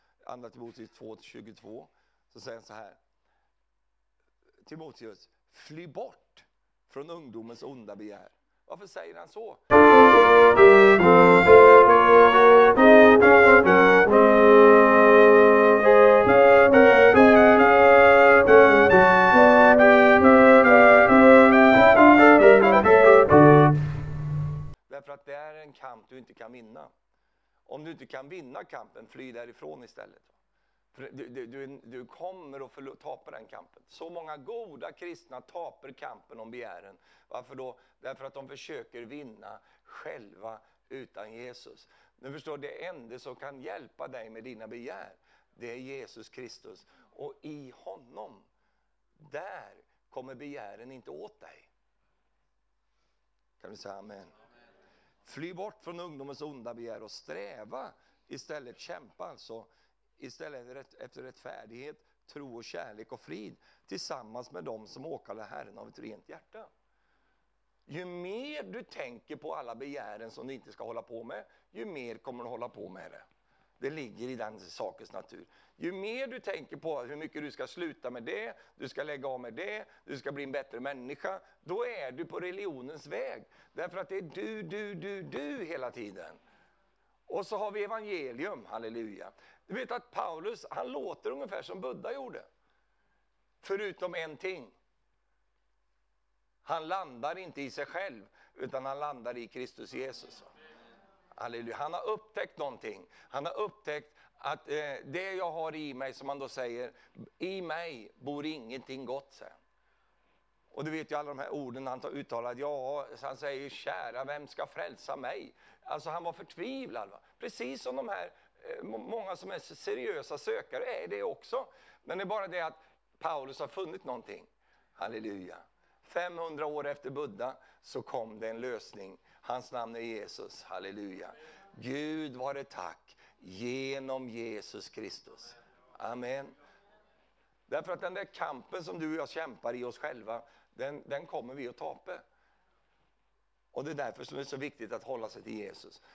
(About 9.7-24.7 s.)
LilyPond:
<<
  \new Staff \with { instrumentName = "trumpet" } { \time 4/4 \tempo 4 = 137 d''2 e''4 f''4~ | f''4 cis''2 dis''4 | f''4 fis''4 dis''2~ | dis''2. f''4 |
fis''4 gis''8 fis''8 f''2 | fis''4 a''2 g''4 | e''4 f''4 e''4 g''4 | f''4 e''8 f''16 g''16 e''4 d''4 | }
  \new Staff \with { instrumentName = "horn" } { \time 4/4 a'4 ais'2 a'4 | c''4 ais'2 gis'4~ | gis'4 ais'4 gis'2~ | gis'2 c''4 cis''4~ |
cis''4 dis''4 cis''2~ | cis''2 d''2 | c''4 d''4 c''4 e''4~ | e''8 d''4 cis''16 b'16 cis''4 a'4 | }
  \new Staff \with { instrumentName = "trombone" } { \time 4/4 f'2 g'4 c'4 | f'2 fis'4 dis'4 | cis'8 c'8 cis'4 c'2~ | c'2 gis'2 |
ais'4 gis'2. | cis'4 fis'2 g'4~ | g'2.~ g'8 e'8 | f'8 a'8 ais'8 e'8 a'8 g'8 fis'4 | }
  \new Staff \with { instrumentName = "tuba" } { \time 4/4 d'8 c'8 ais4 g4 f4 | a4 ais2 c'4 | cis'4 fis4 gis2~ | gis2. cis'4 |
c'8 ais8 c'4 cis'2 | a8 gis8 fis4 b2 | c'4 b4 c'4. cis'8 | d'4 g4 a4 d4 | }
>>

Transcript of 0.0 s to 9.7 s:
andra Timoteus 2, 22, så säger han så här. Timoteus, fly bort från ungdomens onda begär. Varför säger han så?